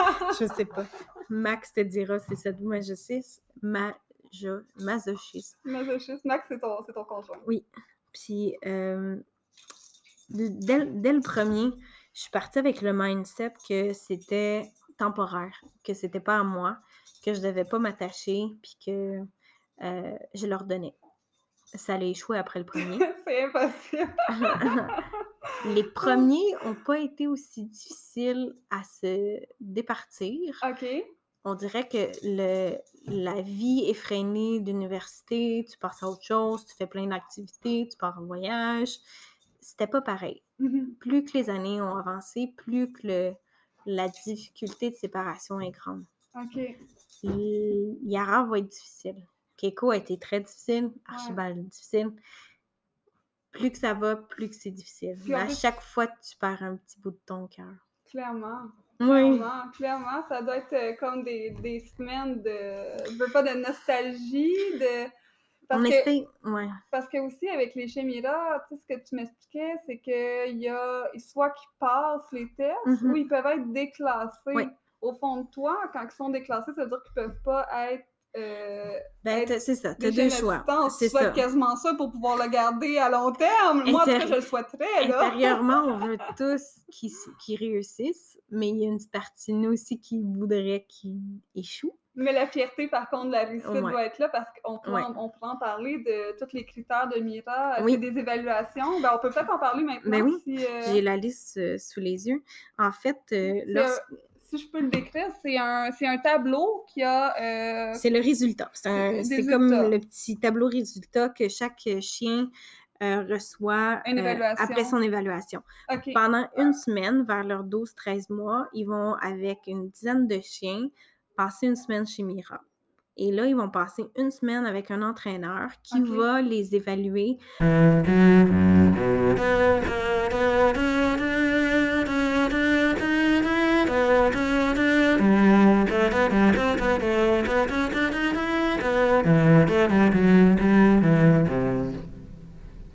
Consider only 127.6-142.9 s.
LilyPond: \new Staff \with { instrumentName = "cello" } { \time 4/4 \tempo 4 = 134 e4 fis4 fis,4 b,4 | b4 ais4 b4 cis'4 | d'2 cis'4 d'4 | dis'4 e'4 b4 cis'4 |
d'4 g4. a8 b8 g8 | c'8 b8 a4 b8 cis'8 d'8 dis'8 | e'4 b4 e4 a8 g8 | fis4 g4 e4 c4 | }